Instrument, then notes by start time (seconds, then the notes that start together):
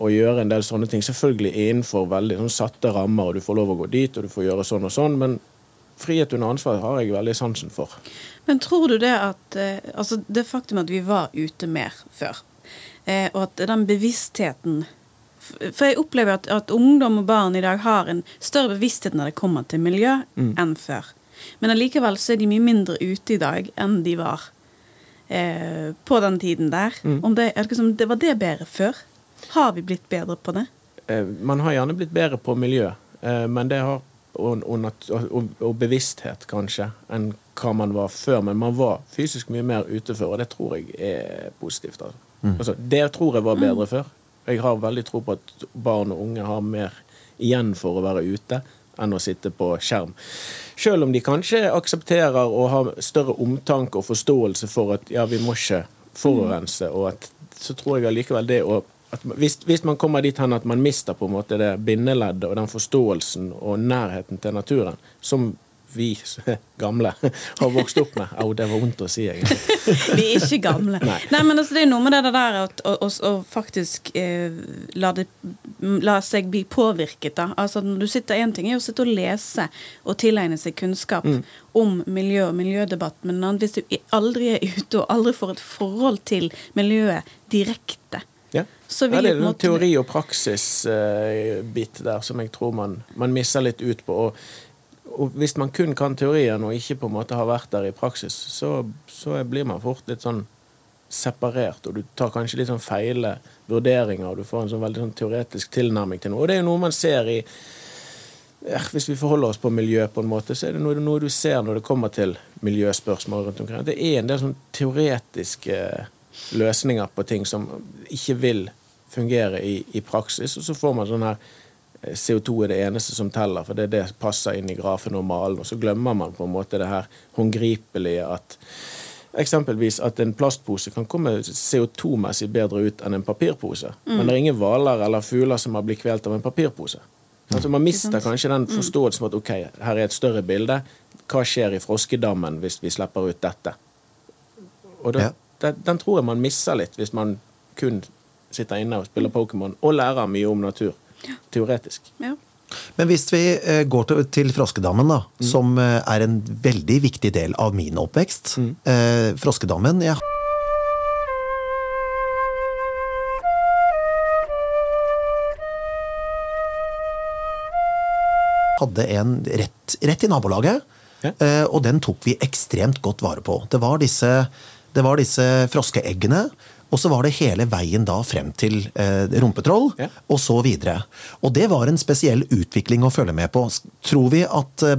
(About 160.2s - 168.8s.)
flute
160.20 D5
161.26 C5
163.42 F5
163.91 D#5
164.47 D5
165.58 D#5
167.71 F5